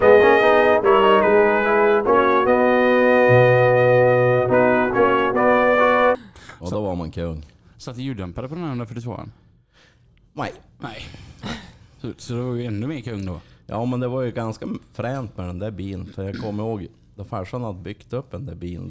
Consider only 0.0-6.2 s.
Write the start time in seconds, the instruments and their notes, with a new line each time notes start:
0.00 tuba G#3, trombone B3, horn G#4, trumpet D#5
0.21 tuba A#3, trombone C#4
0.41 tuba B3, trombone D#4
0.82 tuba G3, trombone E4, horn A#4, trumpet C#5
1.02 trombone D#4
1.21 tuba G#3, horn G#4, trumpet B4
1.63 trombone E4
2.05 tuba A#3, trombone C#4, horn F#4, trumpet C#5
2.44 trombone B3, tuba B3, trumpet D#5
3.28 tuba B2
4.48 tuba B3, trombone D#4, trumpet B4
4.92 tuba A#3, trombone C#4, trumpet C#5
5.33 tuba B3, trombone B3, trumpet D5
5.77 trombone F#4, horn B4